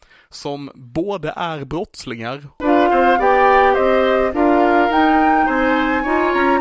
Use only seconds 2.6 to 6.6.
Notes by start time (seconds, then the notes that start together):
2.60 D4 F4 B4 F5
2.90 C4 C5
3.18 B3 G4 D5 G5
3.73 C4 C5 D#5
4.33 D4 F4 A#4 F5
4.89 D#4 G5
5.45 C4 C5 G#5
6.02 D#4 F4 C#5
6.33 C#4 A#5